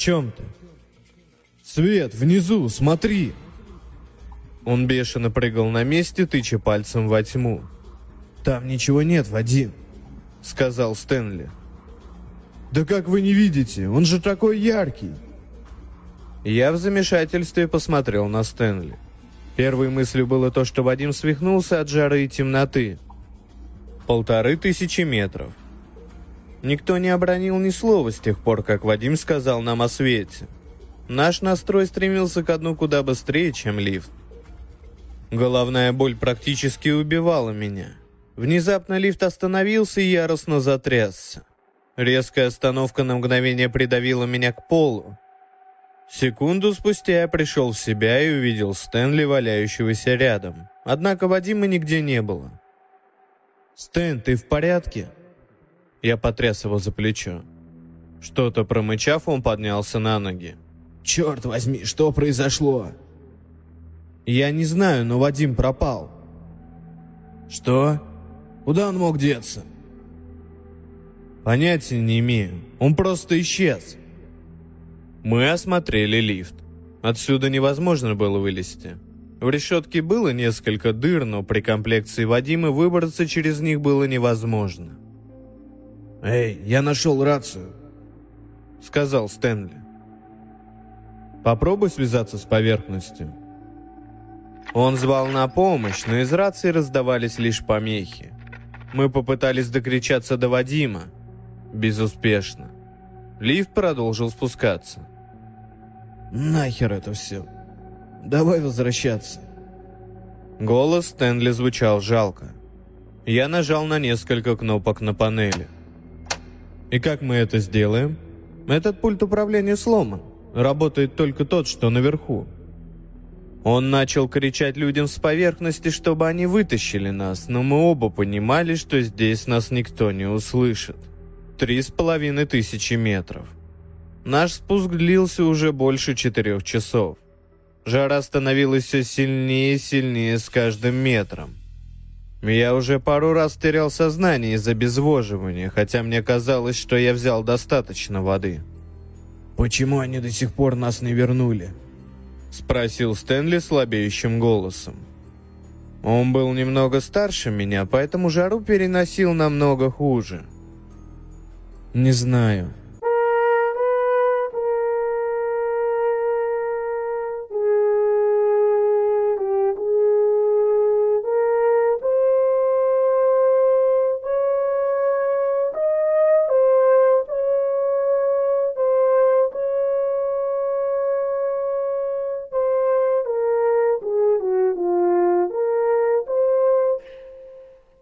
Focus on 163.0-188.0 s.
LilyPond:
\new Staff \with { instrumentName = "horn" } { \time 4/4 \tempo 4 = 80 ais'4 b'4 ais'2~ | ais'2 gis'2~ | gis'8 g'8 gis'2 ais'4 | c''2. cis''4~ |
cis''4 dis''4 c''4 cis''4~ | cis''4 c''4 cis''2~ | cis''2 c''4 ais'4 | gis'8 fis'8 f'4 ais'4 c''4 | }